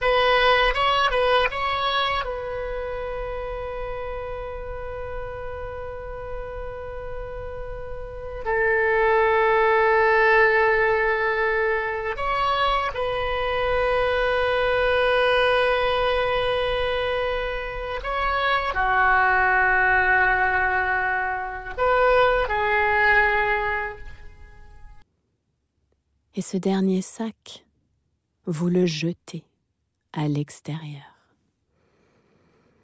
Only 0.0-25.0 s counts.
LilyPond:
\new Staff \with { instrumentName = "oboe" } { \time 4/4 \tempo 4 = 80 b'4 cis''8 b'8 cis''4 b'4~ | b'1~ | b'2.~ b'16 a'8.~ | a'1~ |
a'16 cis''4 b'2~ b'8.~ | b'1 | cis''4 fis'2.~ | fis'4 b'4 gis'2 | }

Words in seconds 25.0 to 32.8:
Et ce dernier sac, vous le jetez à l'extérieur.